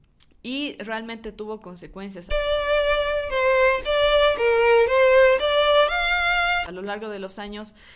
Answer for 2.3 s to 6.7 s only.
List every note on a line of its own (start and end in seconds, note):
2.30 3.30 D5
3.30 3.81 C5
3.85 4.36 D5
4.37 4.87 A#4
4.87 5.38 C5
5.39 5.88 D5
5.88 6.65 F5